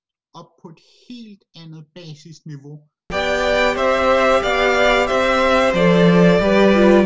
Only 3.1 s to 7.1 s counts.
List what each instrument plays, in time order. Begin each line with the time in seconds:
3.10 cello B3, viola G4, violin D5 G5
3.75 cello C4, violin C5 E5
4.42 cello B3, violin D5 F5
5.07 cello C4, violin C5 E5
5.73 cello F3, viola A4, violin D5
6.40 cello G3, viola G4, violin B4
6.74 viola F4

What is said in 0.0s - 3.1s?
op på et helt andet basisniveau,